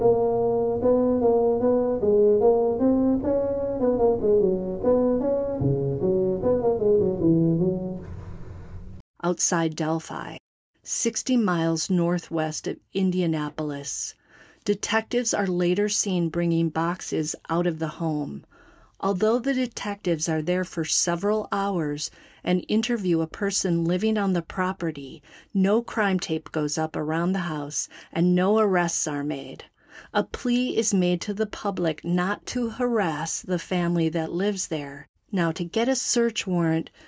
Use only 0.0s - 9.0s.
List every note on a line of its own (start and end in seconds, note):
0.00 0.80 A#3
0.81 1.21 B3
1.21 1.60 A#3
1.60 2.00 B3
2.01 2.40 G#3
2.40 2.79 A#3
2.79 3.19 C4
3.23 3.79 C#4
3.79 3.98 B3
3.98 4.18 A#3
4.21 4.40 G#3
4.40 4.80 F#3
4.83 5.20 B3
5.20 5.60 C#4
5.60 6.00 C#3
6.01 6.41 F#3
6.42 6.62 B3
6.62 6.79 A#3
6.79 6.99 G#3
6.99 7.19 F#3
7.20 7.59 E3
7.59 7.99 F#3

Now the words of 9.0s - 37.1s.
outside Delphi, 60 miles northwest of Indianapolis. Detectives are later seen bringing boxes out of the home. Although the detectives are there for several hours and interview a person living on the property, no crime tape goes up around the house and no arrests are made. A plea is made to the public not to harass the family that lives there. Now, to get a search warrant,